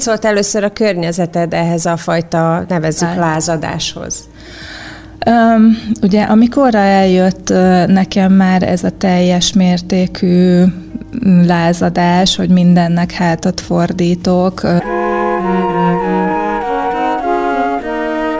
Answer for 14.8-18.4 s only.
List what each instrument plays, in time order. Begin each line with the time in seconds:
14.80 cello G#3, saxophone F4 B4, flute G#5
15.38 cello F#3, saxophone A#4, flute A#5
15.72 cello F3
15.98 cello F#3, saxophone D#4, flute G#5
16.33 cello G#3
16.61 cello A#3, saxophone C#4, flute F#5
16.92 cello C4, saxophone D#4
17.19 cello C#4, saxophone F4 G#4, flute F5
17.51 saxophone C4
17.65 saxophone C#4
17.77 saxophone A#3, cello D#4, flute D#5
17.84 saxophone A#4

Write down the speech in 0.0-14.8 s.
szólt először a környezeted ehhez a fajta, nevezzük, lázadáshoz? Um, ugye, amikor eljött nekem már ez a teljes mértékű lázadás, hogy mindennek hátat fordítok,